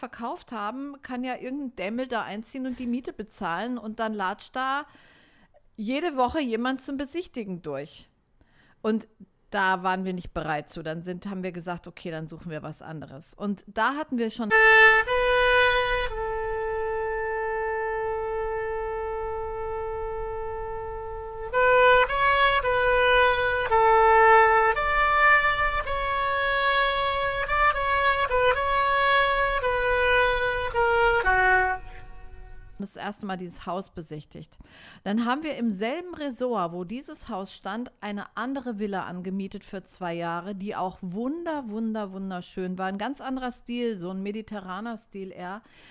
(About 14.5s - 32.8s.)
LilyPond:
\new Staff \with { instrumentName = "oboe" } { \time 4/4 \tempo 4 = 111 a'4 b'2 a'4~ | a'1~ | a'1~ | a'4 b'4 cis''4 b'4~ |
b'4 a'2 d''4~ | d''4 cis''2. | d''8 cis''4 b'8 cis''2 | b'2 ais'4 fis'4 | }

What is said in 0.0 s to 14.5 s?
verkauft haben, kann ja irgendein Dämmel da einziehen und die Miete bezahlen und dann latscht da jede Woche jemand zum Besichtigen durch. Und da waren wir nicht bereit zu. Dann sind, haben wir gesagt, okay, dann suchen wir was anderes. Und da hatten wir schon